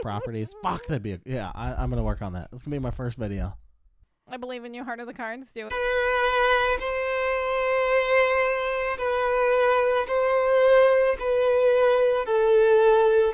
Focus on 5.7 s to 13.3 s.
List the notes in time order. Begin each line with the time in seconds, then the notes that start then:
5.70 B4
6.79 C5
8.97 B4
10.07 C5
11.19 B4
12.25 A4